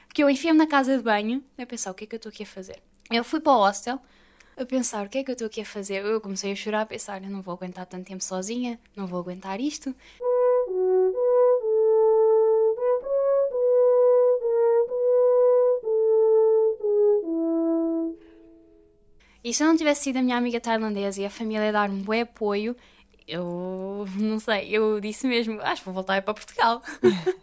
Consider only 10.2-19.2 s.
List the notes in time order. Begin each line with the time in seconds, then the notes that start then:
10.20 B4
10.66 F#4
11.13 B4
11.60 A4
12.77 B4
13.03 C#5
13.50 B4
14.40 A#4
14.88 B4
15.83 A4
16.79 G#4
17.22 E4